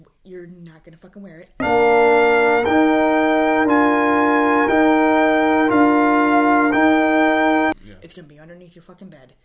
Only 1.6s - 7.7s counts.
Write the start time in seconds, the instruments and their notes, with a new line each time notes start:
1.60 tuba A#3, trombone D4, horn A#4, trumpet F5
2.64 tuba D#4, trombone D#4, trumpet G5
3.63 tuba D4, trombone F4, trumpet G#5
4.68 tuba D#4, trombone D#4, trumpet G5
5.67 tuba D4, trombone F4, trumpet F5
6.72 trombone D#4, tuba D#4, trumpet G5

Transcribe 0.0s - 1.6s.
you're not gonna fucking wear it.